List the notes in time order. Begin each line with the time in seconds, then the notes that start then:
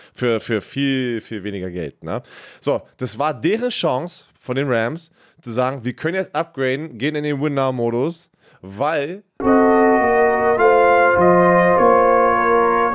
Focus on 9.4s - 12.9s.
9.40 C4 F#4 A4 D#5
9.98 A#3 A#4
10.56 A3 F4 C5 F5
11.16 F3 D#5
11.77 A#3 C#5
12.35 A#4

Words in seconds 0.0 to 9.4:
Für, für viel, viel weniger Geld. Ne? So, das war deren Chance von den Rams, zu sagen, wir können jetzt upgraden, gehen in den Win-Now-Modus, weil